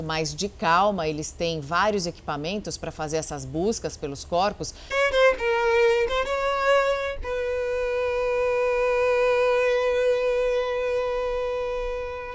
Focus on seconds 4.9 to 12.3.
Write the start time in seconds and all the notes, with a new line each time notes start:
4.90 C#5
5.11 C5
5.38 A#4
6.08 C5
6.25 C#5
7.23 B4